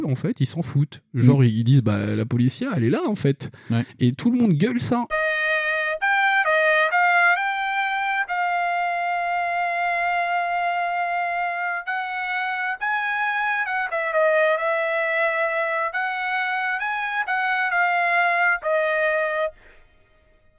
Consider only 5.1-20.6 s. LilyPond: \new Staff \with { instrumentName = "trumpet" } { \time 4/4 \tempo 4 = 133 dis''2 g''4 dis''4 | f''4 g''2 f''4~ | f''1~ | f''2. fis''4~ |
fis''4 gis''2 fis''8 e''8 | dis''4 e''2. | fis''2 gis''4 fis''4 | f''2 dis''2 | }